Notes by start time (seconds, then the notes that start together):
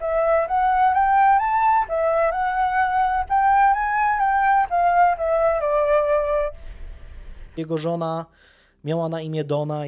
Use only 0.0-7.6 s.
0.00 E5
0.47 F#5
0.94 G5
1.38 A5
1.88 E5
2.31 F#5
3.29 G5
3.73 G#5
4.19 G5
4.70 F5
5.17 E5
5.60 D5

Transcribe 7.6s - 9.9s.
jego żona miała na imię Donna